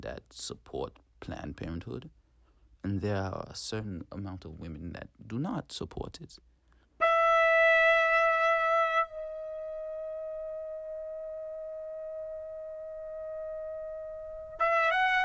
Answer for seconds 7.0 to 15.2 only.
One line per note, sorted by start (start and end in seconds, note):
7.00 9.07 E5
9.07 14.59 D#5
14.59 14.91 E5
14.91 15.24 F#5